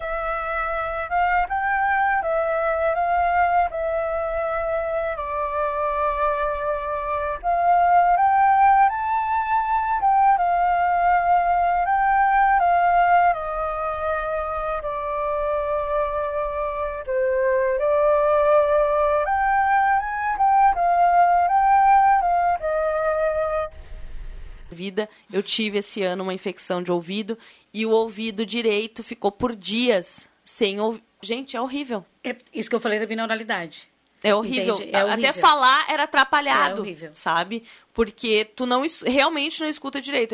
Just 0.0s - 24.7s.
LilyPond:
\new Staff \with { instrumentName = "flute" } { \time 4/4 \tempo 4 = 81 e''4. f''8 g''4 e''4 | f''4 e''2 d''4~ | d''2 f''4 g''4 | a''4. g''8 f''2 |
g''4 f''4 dis''2 | d''2. c''4 | d''2 g''4 gis''8 g''8 | f''4 g''4 f''8 dis''4. | }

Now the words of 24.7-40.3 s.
vida. Eu tive esse ano uma infecção de ouvido e o ouvido direito ficou por dias sem ouvir. Gente, é horrível. É isso que eu falei da binauralidade. É horrível. é horrível. Até falar era atrapalhado, é horrível. sabe? Porque tu não realmente não escuta direito.